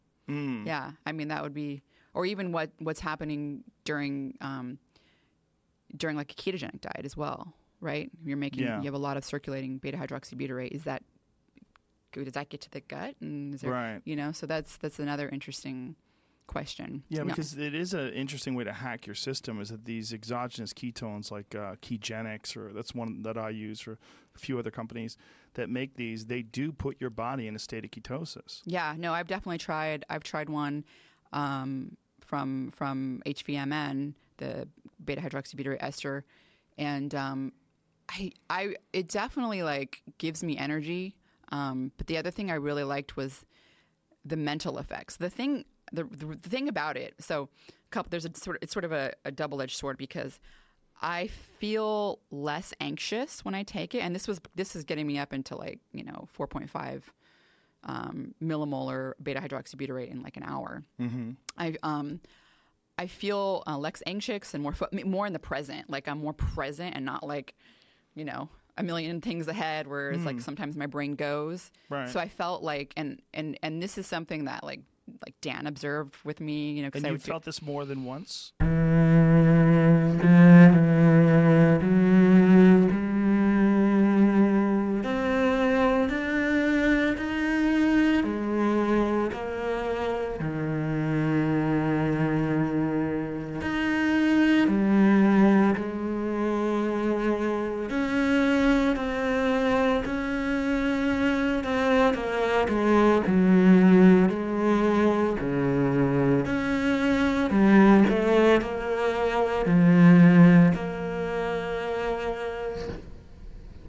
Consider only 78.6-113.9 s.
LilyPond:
\new Staff \with { instrumentName = "cello" } { \time 4/4 \tempo 4 = 56 e4. f8 e4 fis4 | g2 c'4 d'4 | dis'4 gis4 ais4 dis4~ | dis2 dis'4 g4 |
gis2 cis'4 c'4 | cis'4. c'8 ais8 gis8 fis4 | gis4 cis4 cis'4 g8 a8 | ais4 f4 ais2 | }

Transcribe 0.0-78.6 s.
Mm. Yeah, I mean that would be, or even what what's happening during um, during like a ketogenic diet as well, right? You're making Yeah. you have a lot of circulating beta hydroxybutyrate. Is that does that get to the gut? And is there, Right. You know, so that's that's another interesting question. Yeah, No. because it is an interesting way to hack your system. Is that these exogenous ketones like uh, Kegenix, or that's one that I use for a few other companies that make these. They do put your body in a state of ketosis. Yeah, no, I've definitely tried. I've tried one um, from from HVMN, the beta hydroxybutyrate ester, and um, I I it definitely like gives me energy. Um, but the other thing I really liked was the mental effects. The thing the the, the thing about it. So, couple there's a sort of, it's sort of a, a double edged sword because I feel less anxious when I take it, and this was this is getting me up into like you know four point five um, millimolar beta hydroxybutyrate in like an hour. Mm-hmm. I um, I feel uh, less anxious and more fo- more in the present. Like I'm more present and not like, you know, a million things ahead. Whereas like sometimes my brain goes. Right. So I felt like, and and and this is something that like like Dan observed with me. You know, because And I you would do- felt this more than once.